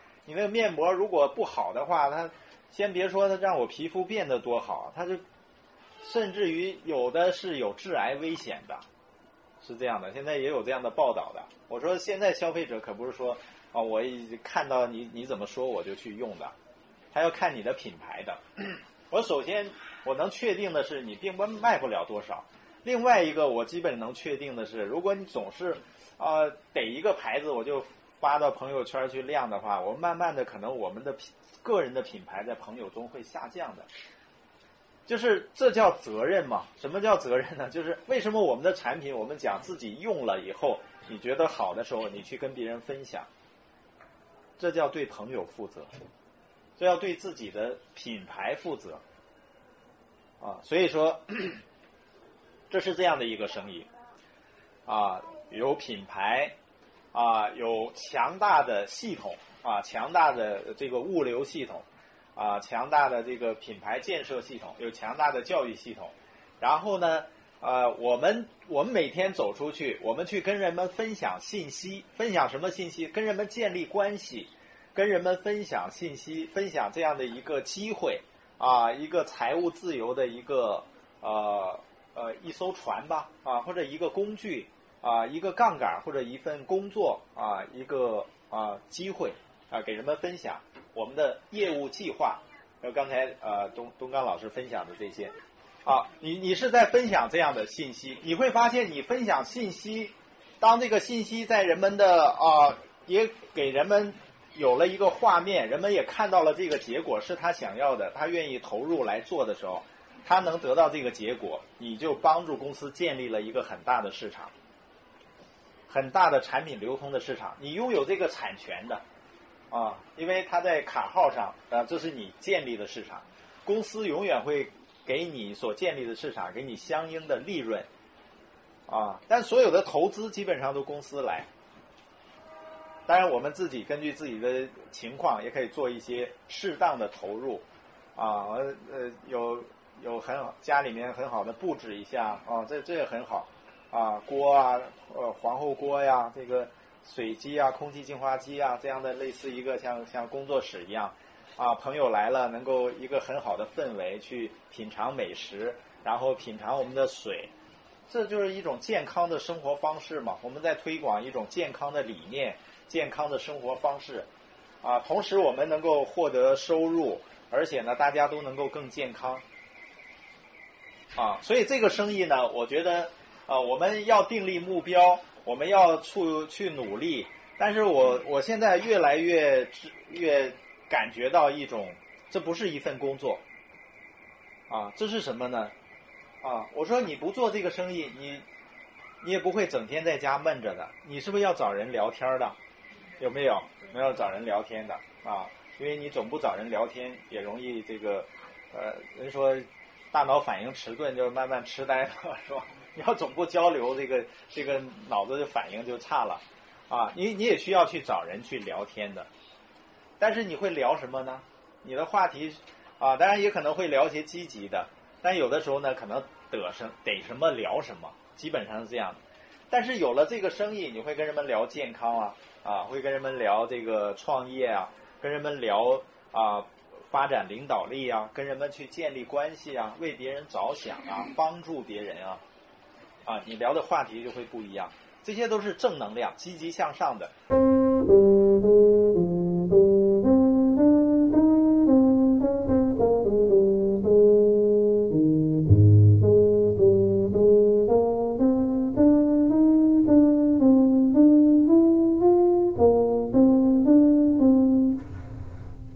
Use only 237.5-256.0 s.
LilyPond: \new Staff \with { instrumentName = "tuba" } { \time 4/4 \tempo 4 = 110 c'4 g4 gis4 f4 | g4 c'4 d'4 dis'4 | c'4 cis'8 c'8 ais8 gis8 g4 | gis2 dis4 gis,4 |
gis4 g4 gis4 ais4 | c'4 d'4 dis'4 d'4 | c'4 d'4 e'4 f'4 | ais4 c'4 d'4 c'4 | }